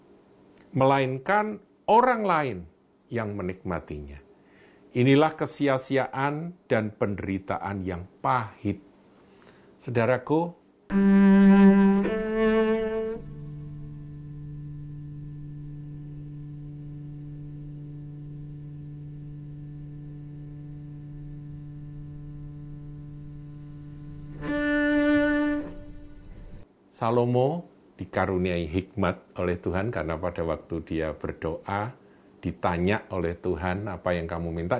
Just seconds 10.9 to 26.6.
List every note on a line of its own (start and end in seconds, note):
10.90 12.03 G3
12.07 13.15 A3
13.15 24.47 D3
24.47 25.60 D4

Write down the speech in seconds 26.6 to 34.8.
Salomo dikaruniai hikmat oleh Tuhan karena pada waktu dia berdoa, ditanya oleh Tuhan apa yang kamu minta,